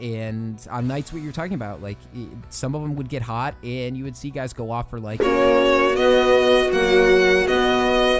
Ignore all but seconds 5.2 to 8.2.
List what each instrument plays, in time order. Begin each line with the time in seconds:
5.20 double bass A#3, horn C#4, viola F#4, violin C#5
5.92 horn B3, double bass B3, violin D#5
6.72 horn F#3, double bass A#3, violin F#5
7.47 horn B3, double bass B3, violin D#5